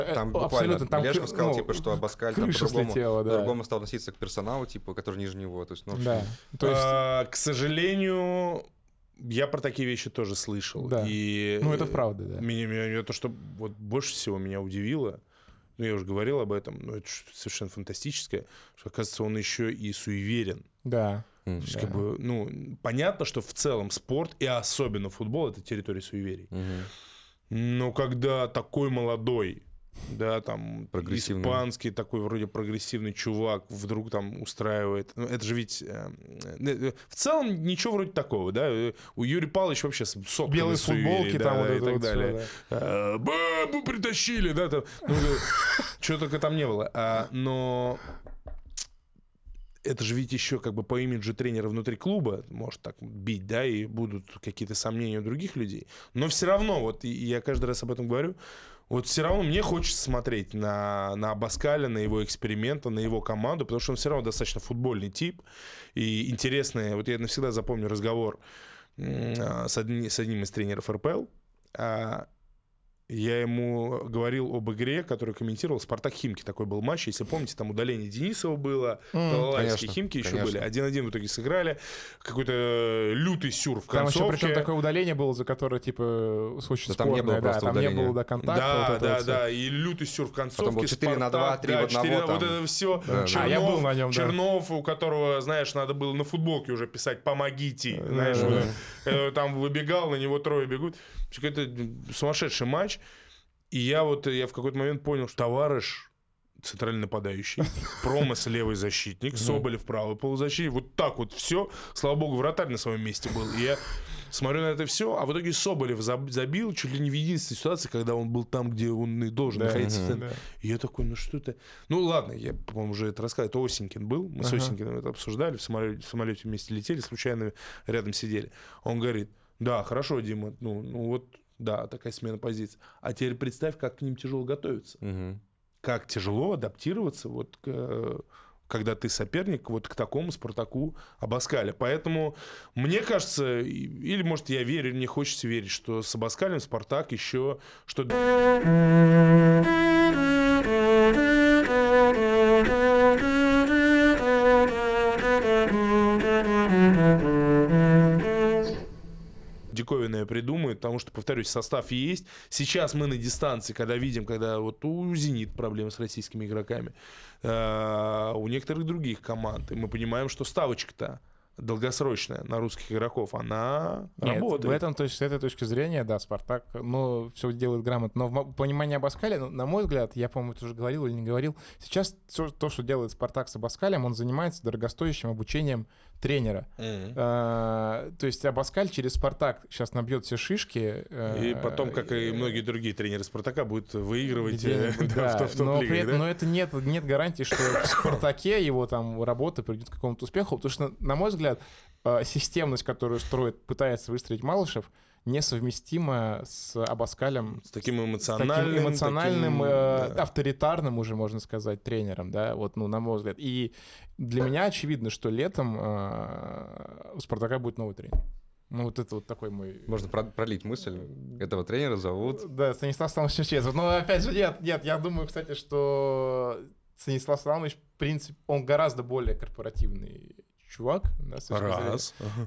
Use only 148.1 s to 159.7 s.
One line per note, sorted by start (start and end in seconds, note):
148.10 148.60 B3
148.63 149.63 E3
149.63 150.13 E4
150.13 150.63 C#4
150.64 151.14 A3
151.14 151.64 D4
151.66 152.14 B3
152.14 152.65 A3
152.67 153.18 B3
153.20 153.67 C#4
153.67 154.17 D4
154.18 154.68 B3
154.68 155.18 A#3
155.21 155.42 B3
155.42 155.67 A3
155.69 156.20 G#3
156.21 156.44 A3
156.44 156.69 G#3
156.69 156.94 F#3
156.94 157.19 E3
157.21 157.68 D3
157.68 158.19 E3
158.22 158.72 A3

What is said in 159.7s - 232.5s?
диковинное придумает, потому что, повторюсь, состав есть. Сейчас мы на дистанции, когда видим, когда вот у «Зенит» проблемы с российскими игроками, э, у некоторых других команд, и мы понимаем, что ставочка-то долгосрочная на русских игроков, она Нет, работает. в этом, то есть, с этой точки зрения, да, Спартак, ну, все делает грамотно. Но в понимании Абаскаля, ну, на мой взгляд, я, по-моему, это уже говорил или не говорил, сейчас то, что делает Спартак с Абаскалем, он занимается дорогостоящим обучением тренера. Мгм. А, то есть Абаскаль через Спартак сейчас набьет все шишки. э, И потом, как и многие другие тренеры Спартака, будет выигрывать э, где-нибудь, да, да, в топ- в но, при да? но это нет, нет гарантии, что в Спартаке его там работа придет к какому-то успеху, потому что, на мой взгляд, э, системность, которую строит, пытается выстроить Малышев, несовместима с Абаскалем, С таким с эмоциональным... таким эмоциональным, таким, э, да. авторитарным уже, можно сказать, тренером, да, вот, ну, на мой взгляд. И для меня очевидно, что летом э, у Спартака будет новый тренер. Ну, вот это вот такой мой... Можно про- пролить мысль. Этого тренера зовут... Да, Станислав Саламович Чечезов. Но опять же, нет, нет, я думаю, кстати, что Станислав Саламович, в принципе, он гораздо более корпоративный чувак. Да, с точки зрения- Раз. Ага.